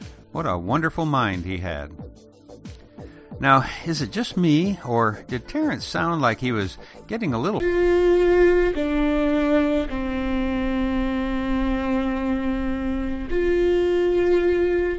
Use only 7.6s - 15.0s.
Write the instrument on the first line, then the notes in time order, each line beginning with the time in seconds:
viola
7.60 F4
8.75 D4
9.88 C4
13.30 F4